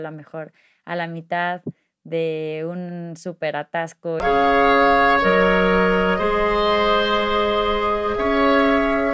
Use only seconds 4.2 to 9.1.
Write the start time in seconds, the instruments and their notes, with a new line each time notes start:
4.20 bassoon C#3, clarinet G#4, oboe C#5, flute F5
5.21 bassoon F#3, clarinet A#4, flute D#5
6.18 bassoon G#3, clarinet G#4, oboe C5
8.15 bassoon C#4, oboe C#5, flute E5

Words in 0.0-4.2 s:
lo mejor a la mitad de un súper atasco